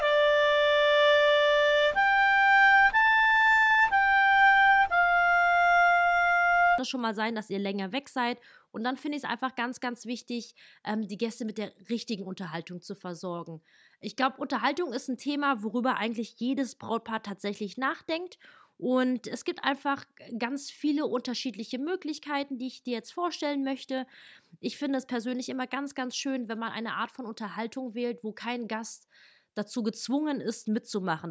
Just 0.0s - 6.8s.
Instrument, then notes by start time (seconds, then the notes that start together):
clarinet
0.00 D5
1.94 G5
2.92 A5
3.89 G5
4.90 F5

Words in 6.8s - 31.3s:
es schon mal sein, dass ihr länger weg seid. Und dann finde ich es einfach ganz, ganz wichtig, ähm, die Gäste mit der richtigen Unterhaltung zu versorgen. Ich glaube, Unterhaltung ist ein Thema, worüber eigentlich jedes Brautpaar tatsächlich nachdenkt. Und es gibt einfach ganz viele unterschiedliche Möglichkeiten, die ich dir jetzt vorstellen möchte. Ich finde es persönlich immer ganz, ganz schön, wenn man eine Art von Unterhaltung wählt, wo kein Gast dazu gezwungen ist, mitzumachen.